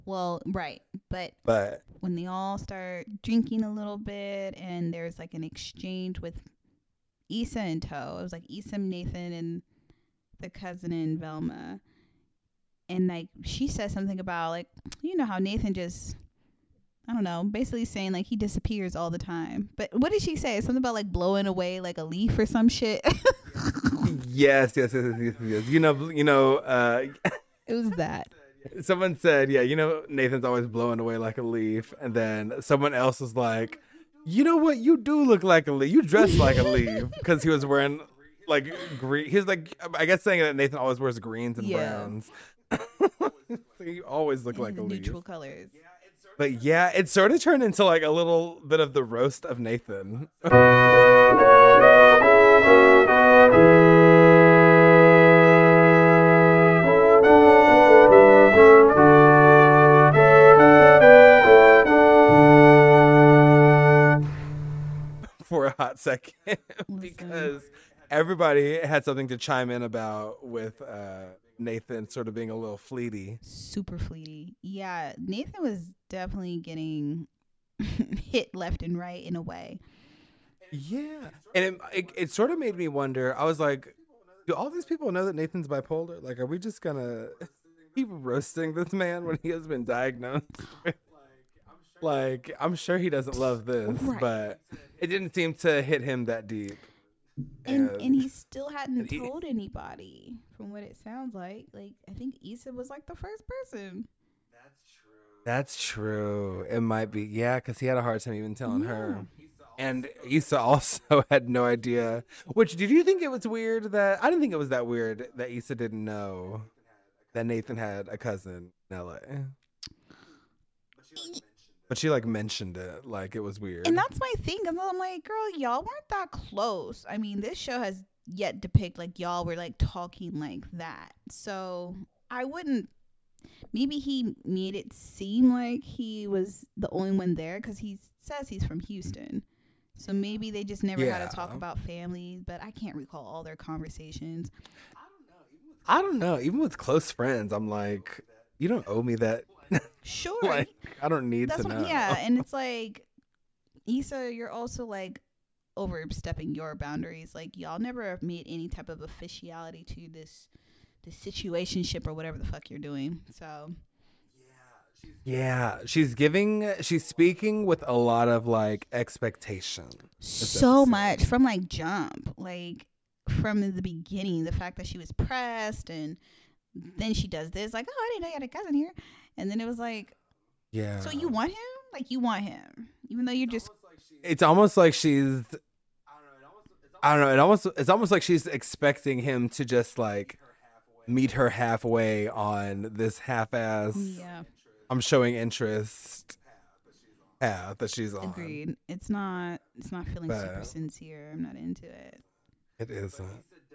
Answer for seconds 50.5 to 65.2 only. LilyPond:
<<
  \new Staff \with { instrumentName = "trumpet" } { \time 4/4 \tempo 4 = 140 dis''2 cis''4 dis''4 | e''2 dis''4 e''4~ | e''1~ | e''2.~ e''8. fis''16~ |
fis''4.~ fis''16 e''4.~ e''16 d''8~ | d''2~ d''8 e''4 fis''8~ | fis''8 g''2 fis''4.~ | fis''1 | }
  \new Staff \with { instrumentName = "horn" } { \time 4/4 b'2 cis''4. b'16 ais'16 | gis'4 fis'4 b'2~ | b'1~ | b'2~ b'8. a'4~ a'16~ |
a'8. b'2 a'4~ a'16~ | a'2~ a'8 cis''4 d''8~ | d''4. cis''4 a'4.~ | a'1 | }
  \new Staff \with { instrumentName = "trombone" } { \time 4/4 fis'1 | e'4 cis'4 fis'4 gis'4~ | gis'1~ | gis'2~ gis'8. e'4 d'16~ |
d'2~ d'8. cis'4 fis'16~ | fis'2~ fis'8 a'4.~ | a'8 b'4 e'4 d'4.~ | d'1 | }
  \new Staff \with { instrumentName = "tuba" } { \time 4/4 b,4 b4 ais4 b4 | cis'4 ais4 b4 e4~ | e1~ | e2~ e8. cis'4 d'16~ |
d'16 cis'8 b8 a8 g4 a4 d16~ | d2~ d8 a4 d'8 | cis'8 b4 a4 d'4 d8~ | d1 | }
>>